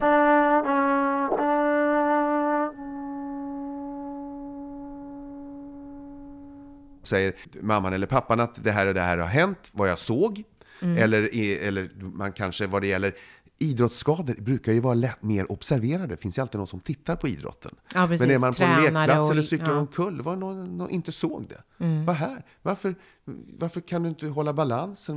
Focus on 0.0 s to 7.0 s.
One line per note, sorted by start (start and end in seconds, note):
0.00 0.64 D4
0.64 1.31 C#4
1.38 2.71 D4
2.71 7.05 C#4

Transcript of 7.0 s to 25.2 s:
säger mamman eller pappan att det här och det här har hänt, vad jag såg, Mm. eller, eller man kanske vad det gäller Idrottsskador brukar ju vara lätt, mer observerade. Det finns ju alltid någon som tittar på idrotten. Ja, precis. Men är man på en lekplats och- eller cyklar ja. omkull, var någon, någon inte såg det. Vad här? Varför, varför kan du inte hålla balansen?